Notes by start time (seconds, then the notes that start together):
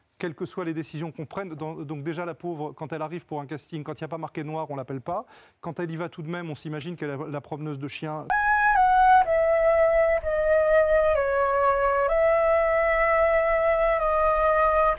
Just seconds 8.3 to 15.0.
8.30 G#5
8.75 F#5
9.25 E5
10.22 D#5
11.15 C#5
12.08 E5
13.99 D#5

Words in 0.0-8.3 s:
Quelles que soient les décisions qu'on prenne. Dans- donc déjà, la pauvre, quand elle arrive pour un casting, quand il n'y a pas marqué noir, on l'appelle pas. Quand elle y va tout de même, on s'imagine qu'elle est la promeneuse de chien